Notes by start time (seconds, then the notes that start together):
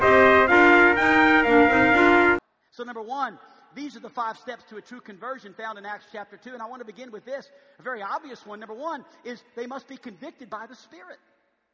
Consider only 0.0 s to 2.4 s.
0.00 C4 G4 C5 D#5
0.47 D4 F4 A#4 F5
0.96 D#4 G5
1.43 A#3 D4 F5
1.68 C4 D#4
1.92 D4 F4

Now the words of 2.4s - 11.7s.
So, number one, these are the five steps to a true conversion found in Acts chapter 2. And I want to begin with this, a very obvious one. Number one is they must be convicted by the Spirit.